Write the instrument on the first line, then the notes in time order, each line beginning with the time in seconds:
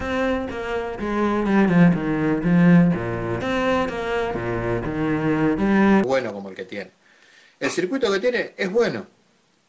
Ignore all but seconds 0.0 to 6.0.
cello
0.00 C4
0.50 A#3
0.99 G#3
1.46 G3
1.68 F3
1.94 D#3
2.43 F3
2.94 A#2
3.41 C4
3.88 A#3
4.34 A#2
4.85 D#3
5.57 G3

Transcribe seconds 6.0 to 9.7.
bueno como el que tiene. El circuito que tiene es bueno,